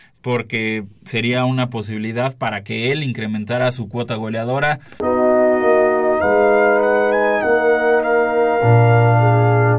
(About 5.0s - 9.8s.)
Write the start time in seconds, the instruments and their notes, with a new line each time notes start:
5.00 tuba B3, trombone D#4, horn F#4, trumpet D#5
5.60 tuba A#3
6.20 tuba G#3, horn B4, trumpet F5
6.81 trumpet F#5
7.12 trumpet G#5
7.42 tuba A#3, horn A#4, trumpet F#5
8.03 trumpet F5
8.62 tuba A#2, trombone D4
9.20 horn G#4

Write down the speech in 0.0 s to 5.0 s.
porque sería una posibilidad para que él incrementara su cuota goleadora.